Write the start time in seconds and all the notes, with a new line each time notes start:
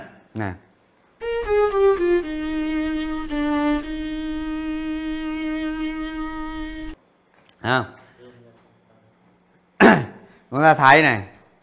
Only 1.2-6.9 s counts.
1.21 A#4
1.45 G#4
1.71 G4
1.97 F4
2.22 D#4
3.30 D4
3.83 D#4